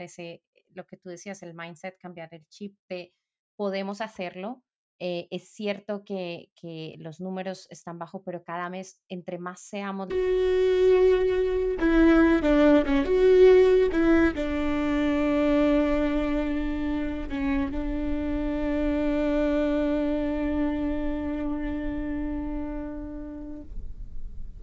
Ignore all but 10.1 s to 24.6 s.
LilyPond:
\new Staff \with { instrumentName = "viola" } { \time 4/4 \tempo 4 = 142 fis'1 | e'4. d'4 cis'8 fis'4~ | fis'4 e'4 d'2~ | d'1~ |
d'4 cis'4 d'2~ | d'1~ | d'1~ | d'1 | }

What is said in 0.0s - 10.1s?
ese, lo que tú decías, el mindset, cambiar el chip de podemos hacerlo. Eh, es cierto que, que los números están bajo, pero cada mes, entre más seamos